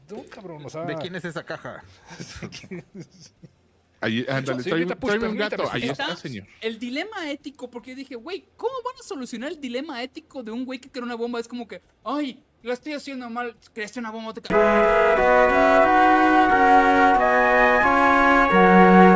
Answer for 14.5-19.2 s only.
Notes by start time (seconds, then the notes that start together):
14.50 G#3 G#4 B4 E5
14.83 A#3
15.16 B3 F#4 D#5
15.50 C#4 E5
15.82 D#4 F#5
16.49 C#4 A#4
17.15 B3 D#5 G#5
17.82 C#4 F4 C#5
18.50 F#3 A#4 F#5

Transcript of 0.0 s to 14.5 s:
cabrón, o sea. ¿De quién es esa caja? Ahí, ándale, señorita tráeme un gato. Ahí Está está, señor. El dilema ético, porque dije, güey, ¿cómo van a solucionar el dilema ético de un güey que crea una bomba? Es como que, ay, la estoy haciendo mal, creaste una bomba.